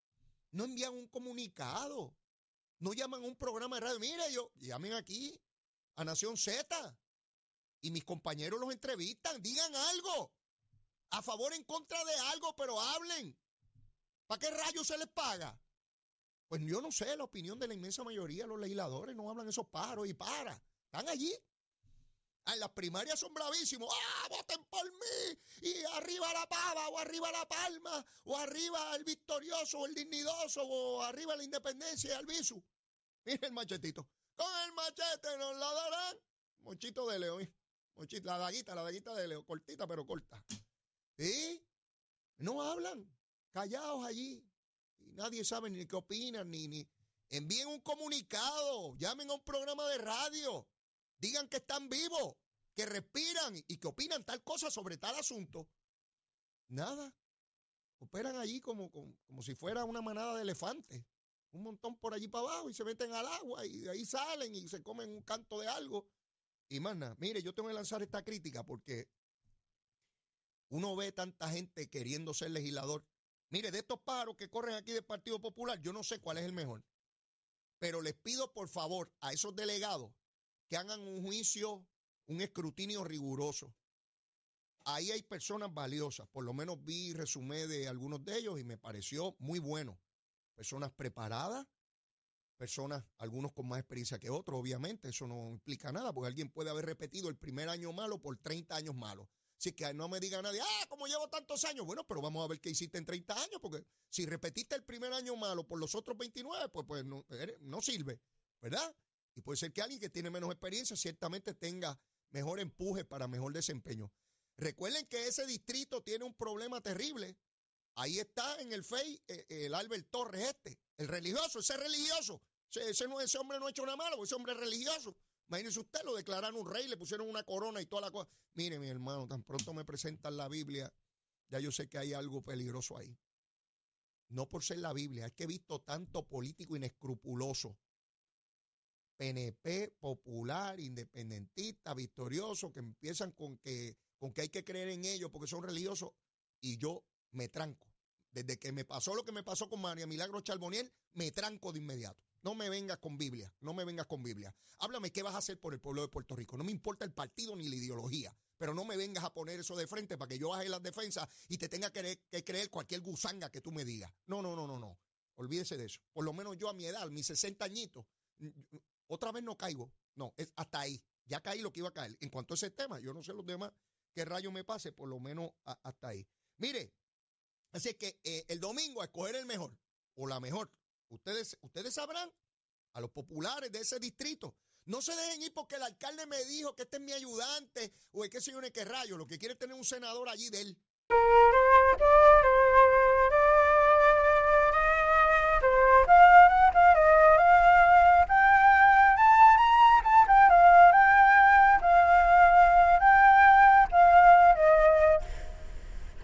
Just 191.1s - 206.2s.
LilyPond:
\new Staff \with { instrumentName = "flute" } { \time 4/4 \tempo 4 = 136 ais'4 c''4 d''4 c''4~ | c''4 d''2.~ | d''16 dis''2 c''4 f''8.~ | f''16 fis''8 f''8 dis''4 f''4.~ f''16~ |
f''16 g''2 a''4 ais''8.~ | ais''16 a''8 g''8 f''4 g''4.~ g''16~ | g''16 f''2~ f''8. g''4~ | g''4 f''4. dis''4. | }